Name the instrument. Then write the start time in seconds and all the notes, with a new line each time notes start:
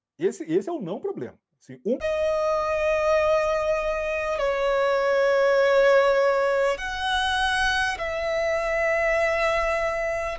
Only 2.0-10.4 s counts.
violin
2.00 D#5
4.38 C#5
6.77 F#5
7.98 E5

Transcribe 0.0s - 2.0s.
Esse, esse é o não problema. Assim, um